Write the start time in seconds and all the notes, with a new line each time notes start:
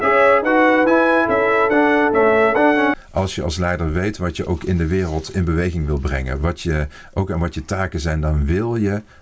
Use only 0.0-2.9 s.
0.00 C#4 G#4 C#5 E5
0.42 D#4 F#4 B4 F#5
0.84 E4 G#5
1.25 C#4 A4 E5
1.69 D4 F#5
2.12 A3 C#4 E5
2.55 D4 F#5
2.76 C#4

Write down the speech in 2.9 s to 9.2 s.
als je als leider weet wat je ook in de wereld in beweging wil brengen, wat je ook en wat je taken zijn, dan wil je